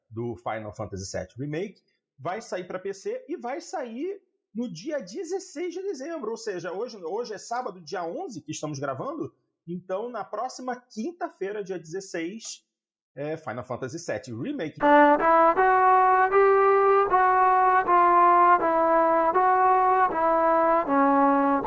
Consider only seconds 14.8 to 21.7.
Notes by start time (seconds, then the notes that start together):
14.81 D4
15.19 E4
15.56 F#4
16.31 G4
17.10 F#4
17.86 F4
18.60 E4
19.34 F#4
20.11 E4
20.86 C#4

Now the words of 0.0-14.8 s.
do Final Fantasy 7 Remake, vai sair para PC e vai sair no dia 16 de dezembro, ou seja, hoje, hoje é sábado, dia 11 que estamos gravando, então na próxima quinta-feira, dia 16, é Final Fantasy VII Remake